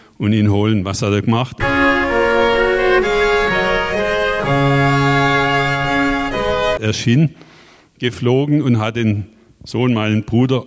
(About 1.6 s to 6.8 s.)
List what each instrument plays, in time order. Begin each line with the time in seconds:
1.60 double bass C#4, cello F4, oboe G#4, violin C#5
2.08 double bass A#3, oboe A#4
2.56 cello F#4
2.77 oboe C5
3.00 double bass G#3, cello G#4, oboe C#5, violin F5
3.48 double bass F#3, cello A#4, violin D#5
3.94 double bass G#3, cello G#4, oboe C5
4.43 double bass C#3, oboe C#5, violin F5
5.85 double bass C#4
6.30 double bass G#3, oboe B4, violin D#5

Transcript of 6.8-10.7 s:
Er ist hingeflogen und hat den Sohn, meinen Bruder,